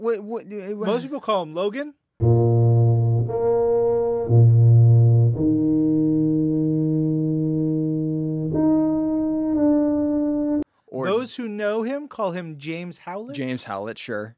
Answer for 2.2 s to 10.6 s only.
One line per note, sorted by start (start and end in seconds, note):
2.20 3.25 A#2
3.28 4.28 A#3
4.28 5.33 A#2
5.35 8.51 D#3
8.53 9.55 D#4
9.55 10.60 D4